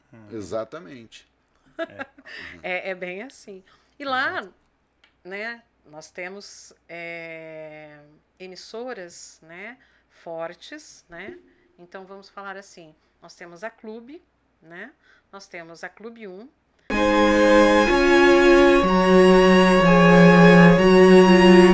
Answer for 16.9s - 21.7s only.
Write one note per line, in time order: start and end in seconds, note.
16.90 17.87 G#3
16.90 17.85 D#4
16.90 17.88 C5
16.90 18.84 G#5
17.85 18.82 C#4
17.85 18.82 F4
17.85 21.74 C#5
18.82 19.79 F#3
18.82 19.81 F#4
18.82 19.84 A#5
19.80 20.76 F3
19.80 20.79 G#4
19.80 20.78 G#5
20.78 21.74 F#3
20.78 21.26 F#4
20.78 21.74 A#5
21.26 21.74 F4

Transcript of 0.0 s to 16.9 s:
Hum. Exatamente. É, é bem assim. E lá, né, nós temos é, emissoras, né, fortes, né? Então vamos falar assim, nós temos a Clube, né? Nós temos a Clube 1,